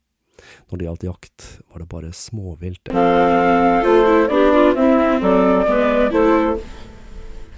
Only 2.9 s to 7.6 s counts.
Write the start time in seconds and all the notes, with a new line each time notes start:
2.90 F3 C4 A4 F5
3.81 A3 F4 C5
4.06 E4
4.27 B3 D4 G4 D5
4.53 F4
4.74 C4 E4 E5
5.19 F#3 A4 D5
5.65 G#3 B3 B4
6.10 A3 E4 A4 C5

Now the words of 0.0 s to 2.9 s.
Når det gjaldt jakt, var det bare småvilt